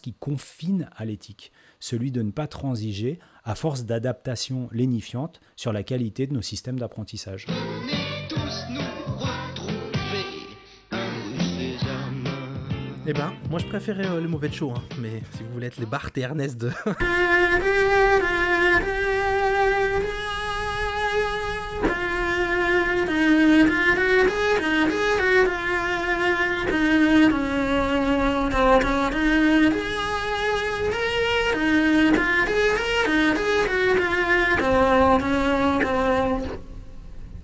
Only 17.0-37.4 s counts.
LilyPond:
\new Staff \with { instrumentName = "cello" } { \time 4/4 \tempo 4 = 99 f'4 g'4 f'4 g'4~ | g'4 gis'2. | f'2 dis'4 f'8 fis'8 | gis'8 dis'8 gis'8 fis'8 f'2 |
dis'4 cis'2 c'8 cis'8 | dis'4 gis'2 ais'4 | dis'4 f'8 gis'8 ais'8 dis'8 gis'8 fis'8 | f'4 c'4 cis'4 c'4 | }